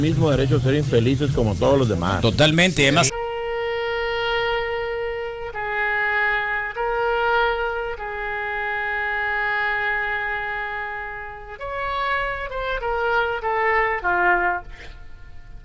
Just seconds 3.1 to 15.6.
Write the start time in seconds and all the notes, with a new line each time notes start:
3.10 A#4
5.53 G#4
6.75 A#4
7.98 G#4
11.59 C#5
12.50 C5
12.81 A#4
13.42 A4
14.02 F4